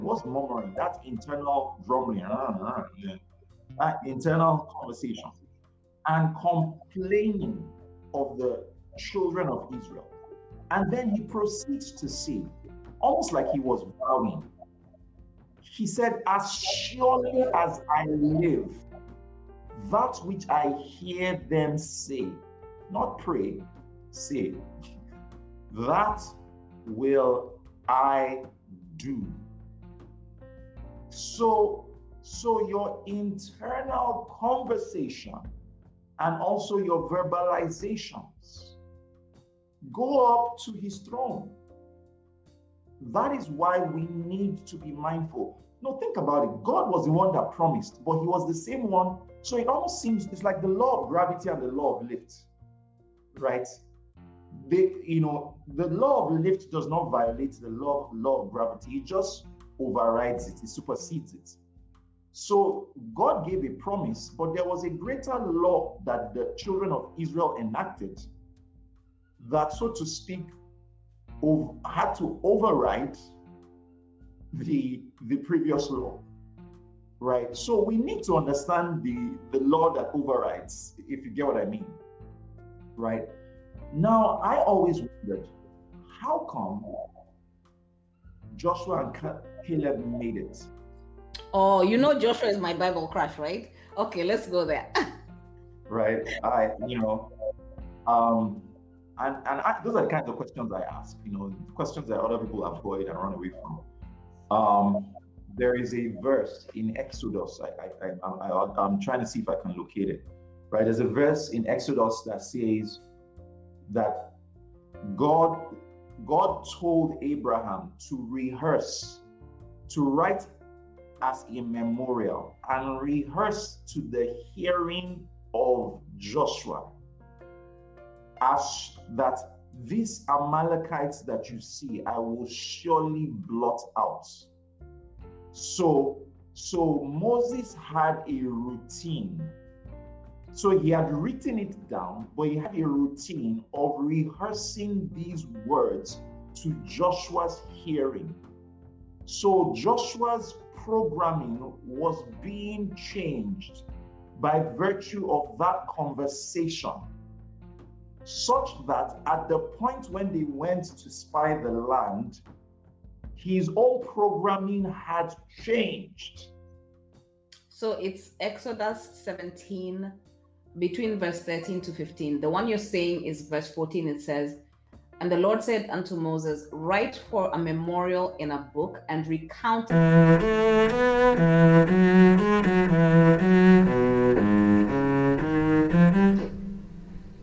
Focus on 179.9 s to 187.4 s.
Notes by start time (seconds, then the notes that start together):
179.90 E3
180.40 A3
180.90 B3
181.37 E3
181.89 F#3
182.38 G#3
182.65 F#3
182.89 E3
183.39 F#3
183.85 B2
184.38 G#2
184.87 C#3
185.40 D#3
185.92 F3
186.12 G3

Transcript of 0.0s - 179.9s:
What's murmuring? That internal grumbling, ah, ah, ah, that internal conversation, and complaining of the children of Israel. And then he proceeds to say, almost like he was vowing, he said, As surely as I live, that which I hear them say, not pray, say, that will I do. So, so your internal conversation and also your verbalizations go up to his throne. That is why we need to be mindful. No, think about it. God was the one that promised, but he was the same one. So it almost seems it's like the law of gravity and the law of lift, right? they, you know, the law of lift does not violate the law, law of gravity. It just overrides it. It supersedes it. So God gave a promise, but there was a greater law that the children of Israel enacted that, so to speak, had to override the the previous law right so we need to understand the the law that overrides if you get what i mean right now, I always wondered how come Joshua and Caleb made it? Oh, you know, Joshua is my Bible crush, right? Okay, let's go there. right. I, you know, um, and and I, those are the kinds of questions I ask. You know, questions that other people avoid and run away from. Um, there is a verse in Exodus. I, I, I, I, I'm trying to see if I can locate it. Right. There's a verse in Exodus that says that God God told Abraham to rehearse, to write as a memorial and rehearse to the hearing of Joshua as that these Amalekites that you see, I will surely blot out. So, so Moses had a routine so he had written it down, but he had a routine of rehearsing these words to Joshua's hearing. So Joshua's programming was being changed by virtue of that conversation, such that at the point when they went to spy the land, his old programming had changed. So it's Exodus 17 between verse 13 to 15. The one you're saying is verse 14. It says, And the Lord said unto Moses, Write for a memorial in a book and recount